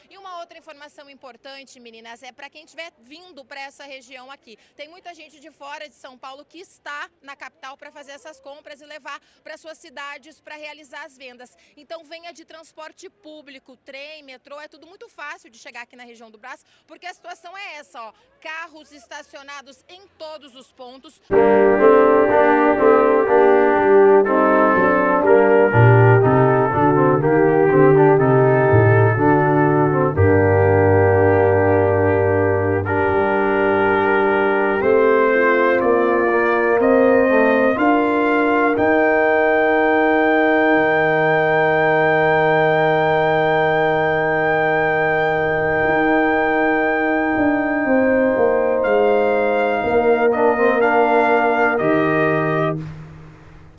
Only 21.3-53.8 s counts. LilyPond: <<
  \new Staff \with { instrumentName = "trumpet" } { \time 4/4 \tempo 4 = 61 g'2. a'4 | ais'4 a'4 g'4 a'4~ | a'4 g'2~ g'8. ais'16~ | ais'4.~ ais'16 c''4 d''4 dis''16~ |
dis''8. f''4 g''2~ g''16~ | g''1~ | g''1 | f''4. dis''8 f''4 dis''4 | }
  \new Staff \with { instrumentName = "horn" } { \time 4/4 d'2 g'4 dis'8 d'8~ | d'8 g'4 fis'8 g'2 | fis'4 d'2~ d'8. g'16~ | g'2~ g'16 f'4. c''16~ |
c''8. ais'2.~ ais'16~ | ais'1~ | ais'2. c''4~ | c''4 ais'2. | }
  \new Staff \with { instrumentName = "trombone" } { \time 4/4 ais8 c'8 d'8 c'8 d'4 c'4 | ais8 d'8 dis'8 d'16 c'16 ais8 c'16 d'16 dis'4 | d'8. c'16 ais2~ ais8. d'16~ | d'4.~ d'16 c'4. ais8.~ |
ais16 a8 f'4 dis'2~ dis'16~ | dis'1~ | dis'1~ | dis'4. d'16 c'16 d'4 g'4 | }
  \new Staff \with { instrumentName = "tuba" } { \time 4/4 g8 a8 ais8 a8 ais8 g4 fis8 | g8 ais,8 c8 d8 dis8 d8 c8 a,8 | d4 g,2. | g4.~ g16 a4 ais4 c'16~ |
c'8. d'4 dis'2 dis16~ | dis1~ | dis4 dis'4. d'8 c'8 ais8 | gis4 ais2 dis4 | }
>>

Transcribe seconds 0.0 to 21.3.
E uma outra informação importante, meninas, é para quem estiver vindo para essa região aqui. Tem muita gente de fora de São Paulo que está na capital para fazer essas compras e levar para suas cidades para realizar as vendas. Então venha de transporte público, trem, metrô, é tudo muito fácil de chegar aqui na região do Brás, porque a situação é essa, ó, carros estacionados em todos os pontos.